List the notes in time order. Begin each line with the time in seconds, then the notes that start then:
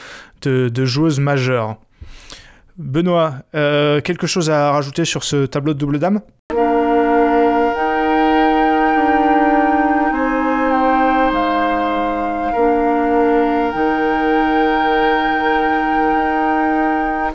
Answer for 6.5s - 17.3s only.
6.50 A#3 D4 F5
6.57 A#4
7.74 D#4 G5
8.94 D4
10.10 C4 C5 G#5
10.71 G5
11.31 G#3 F5
12.52 A#3 D4 A#4
13.71 D#3 D#4 G5
16.13 D#4